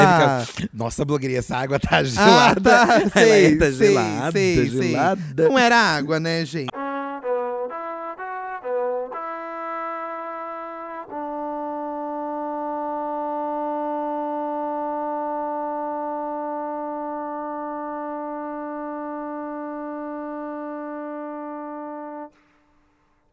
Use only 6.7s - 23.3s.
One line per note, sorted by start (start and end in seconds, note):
6.74 7.22 C#4
7.22 7.69 B3
7.69 8.17 E4
8.17 8.62 F#4
8.62 9.11 B3
9.13 11.08 E4
11.10 22.32 D4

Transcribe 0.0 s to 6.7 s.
tá. e fica. Nossa, blogueirinha, essa água tá Ah, gelada. tá, Ela sei, é, tá sei, gelada, sei, sei. gelada. Não era água, né, gente?